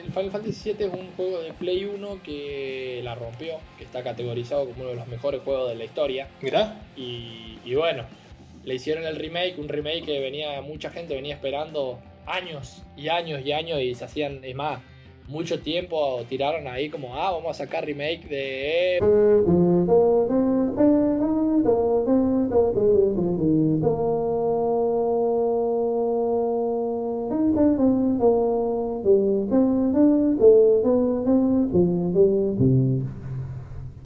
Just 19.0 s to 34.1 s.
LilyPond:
\new Staff \with { instrumentName = "tuba" } { \time 4/4 \tempo 4 = 137 gis4 f4 ais4 c'4 | d'4 dis'4 ais4 c'4 | ais8 gis8 g8 f8 dis4 ais4~ | ais1~ |
ais2. dis'8 d'8 | c'4 ais2 g4 | c'4 d'4 a4 b4 | c'4 f4 g4 c4 | }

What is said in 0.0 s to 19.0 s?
el Final Fantasy 7 es un juego de Play 1 que la rompió, que está categorizado como uno de los mejores juegos de la historia. Mirá. Y, y bueno, le hicieron el remake, un remake que venía, mucha gente venía esperando años y años y años y se hacían, es más, mucho tiempo tiraron ahí como, ah, vamos a sacar remake de...